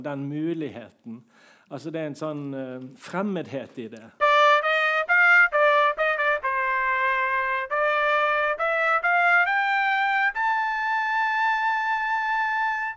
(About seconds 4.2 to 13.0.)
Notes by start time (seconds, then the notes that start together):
4.20 D5
4.62 D#5
5.08 F5
5.52 D5
5.97 D#5
6.17 D5
6.43 C5
7.70 D5
8.58 E5
9.02 F5
9.46 G5
10.34 A5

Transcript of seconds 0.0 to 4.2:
den muligheten. Altså Det er en sånn uh, fremmedhet i det.